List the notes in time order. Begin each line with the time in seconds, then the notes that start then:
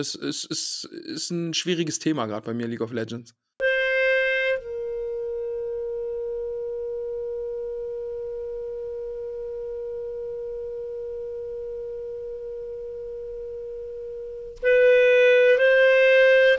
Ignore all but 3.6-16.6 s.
3.60 C5
4.58 A#4
14.62 B4
15.58 C5